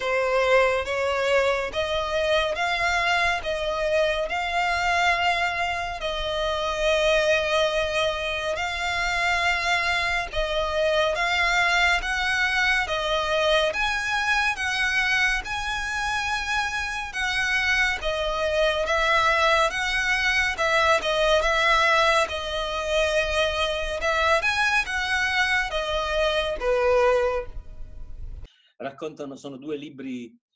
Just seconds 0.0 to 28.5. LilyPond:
\new Staff \with { instrumentName = "violin" } { \time 4/4 \tempo 4 = 70 c''4 cis''4 dis''4 f''4 | dis''4 f''2 dis''4~ | dis''2 f''2 | dis''4 f''4 fis''4 dis''4 |
gis''4 fis''4 gis''2 | fis''4 dis''4 e''4 fis''4 | e''8 dis''8 e''4 dis''2 | e''8 gis''8 fis''4 dis''4 b'4 | }